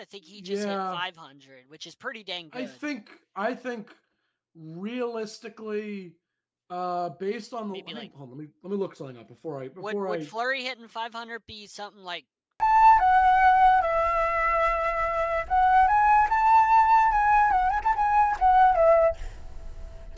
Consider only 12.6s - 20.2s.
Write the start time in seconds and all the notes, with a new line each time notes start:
12.60 A5
12.99 F#5
13.81 E5
15.48 F#5
15.87 G#5
16.29 A5
17.11 G#5
17.51 F#5
17.70 G#5
17.83 A5
17.95 G#5
18.39 F#5
18.75 E5